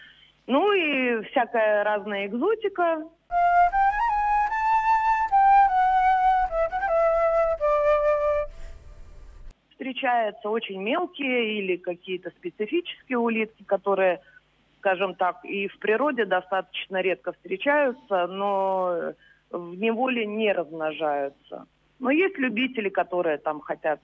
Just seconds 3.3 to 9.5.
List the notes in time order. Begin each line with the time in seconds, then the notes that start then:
3.30 F5
3.71 G5
3.90 G#5
3.99 A#5
4.09 G#5
4.49 A5
5.30 G5
5.68 F#5
6.49 E5
6.69 F#5
6.80 G5
6.87 E5
7.59 D5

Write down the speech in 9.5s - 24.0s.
встречается, очень мелкие или какие-то специфические улитки, которые, скажем так, и в природе достаточно редко встречаются, но в неволе не размножаются. Но есть любители, которые там хотят